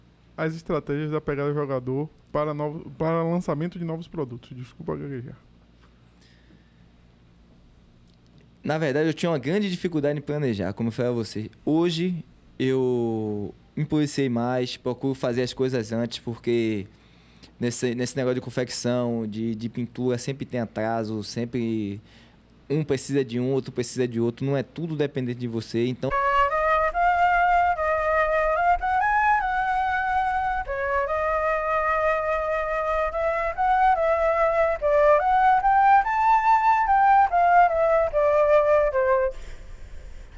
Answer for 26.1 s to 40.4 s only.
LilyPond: \new Staff \with { instrumentName = "flute" } { \time 4/4 \tempo 4 = 145 cis''4 dis''4 f''2 | dis''2 f''8 fis''8 gis''4 | fis''2. cis''4 | dis''1~ |
dis''4 e''4 fis''4 e''4~ | e''4 d''4 fis''4 g''4 | a''2 g''4 f''4 | e''4 d''2 c''4 | }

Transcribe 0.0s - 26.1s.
as estratégias da pegada jogador para, novo, para lançamento de novos produtos. Desculpa gaguejar. Na verdade, eu tinha uma grande dificuldade em planejar, como eu falei a você. Hoje, eu policiei mais, procuro fazer as coisas antes, porque nesse, nesse negócio de confecção, de, de pintura, sempre tem atraso, sempre um precisa de um, outro precisa de outro, não é tudo dependente de você, então